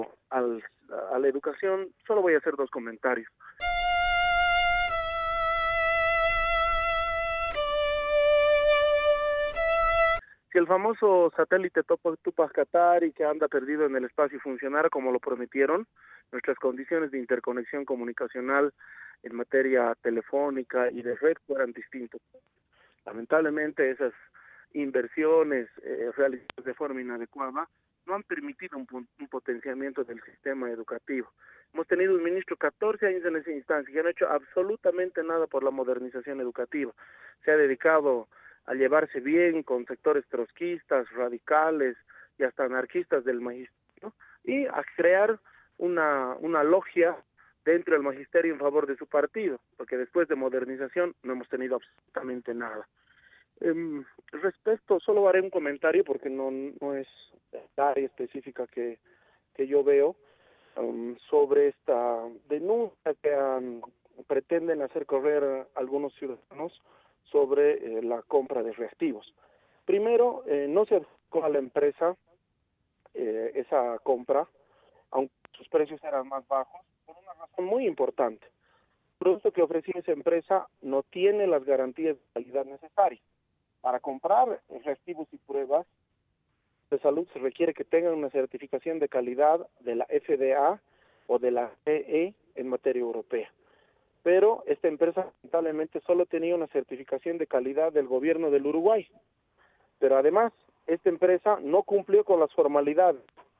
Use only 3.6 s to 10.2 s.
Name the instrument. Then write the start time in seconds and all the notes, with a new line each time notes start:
violin
3.60 F5
4.90 E5
7.54 D5
9.55 E5